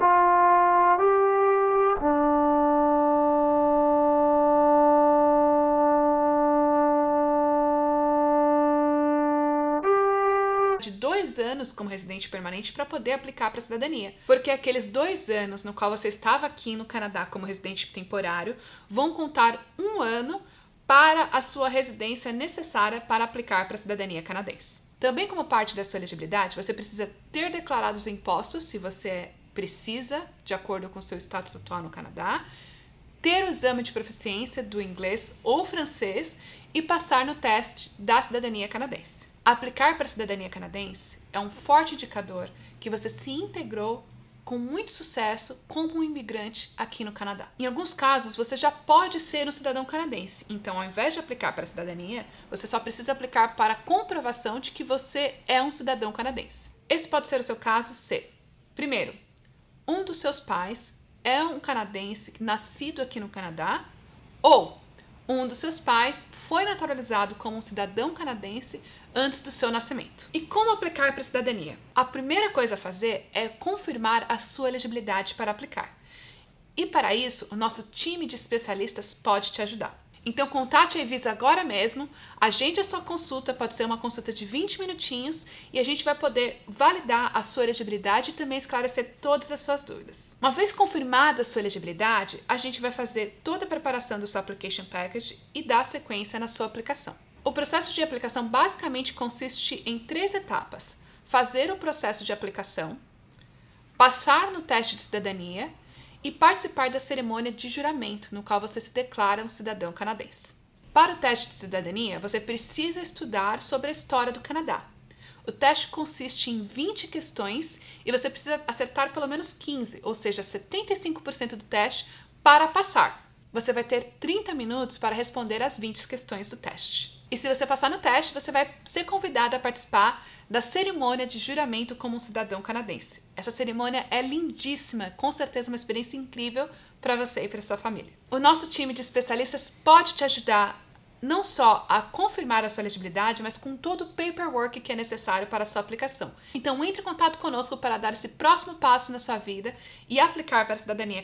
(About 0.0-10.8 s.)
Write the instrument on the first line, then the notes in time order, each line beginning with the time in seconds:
trombone
0.00 F4
0.98 G4
1.99 D4
9.83 G4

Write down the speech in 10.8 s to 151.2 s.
de dois anos como residente permanente para poder aplicar para a cidadania. Porque aqueles dois anos no qual você estava aqui no Canadá como residente temporário vão contar um ano para a sua residência necessária para aplicar para a cidadania canadense. Também, como parte da sua elegibilidade, você precisa ter declarado os impostos, se você precisa, de acordo com o seu status atual no Canadá, ter o exame de proficiência do inglês ou francês e passar no teste da cidadania canadense. Aplicar para a cidadania canadense é um forte indicador que você se integrou com muito sucesso como um imigrante aqui no Canadá. Em alguns casos, você já pode ser um cidadão canadense, então, ao invés de aplicar para a cidadania, você só precisa aplicar para a comprovação de que você é um cidadão canadense. Esse pode ser o seu caso se, primeiro, um dos seus pais é um canadense nascido aqui no Canadá, ou um dos seus pais foi naturalizado como um cidadão canadense antes do seu nascimento. E como aplicar para a cidadania? A primeira coisa a fazer é confirmar a sua elegibilidade para aplicar. E para isso, o nosso time de especialistas pode te ajudar. Então contate a Evisa agora mesmo, agende a sua consulta, pode ser uma consulta de 20 minutinhos e a gente vai poder validar a sua elegibilidade e também esclarecer todas as suas dúvidas. Uma vez confirmada a sua elegibilidade, a gente vai fazer toda a preparação do seu application package e dar sequência na sua aplicação. O processo de aplicação basicamente consiste em três etapas: fazer o processo de aplicação, passar no teste de cidadania e participar da cerimônia de juramento, no qual você se declara um cidadão canadense. Para o teste de cidadania, você precisa estudar sobre a história do Canadá. O teste consiste em 20 questões e você precisa acertar pelo menos 15, ou seja, 75% do teste, para passar. Você vai ter 30 minutos para responder as 20 questões do teste. E se você passar no teste, você vai ser convidado a participar da cerimônia de juramento como um cidadão canadense. Essa cerimônia é lindíssima, com certeza uma experiência incrível para você e para sua família. O nosso time de especialistas pode te ajudar não só a confirmar a sua elegibilidade, mas com todo o paperwork que é necessário para a sua aplicação. Então, entre em contato conosco para dar esse próximo passo na sua vida e aplicar para a cidadania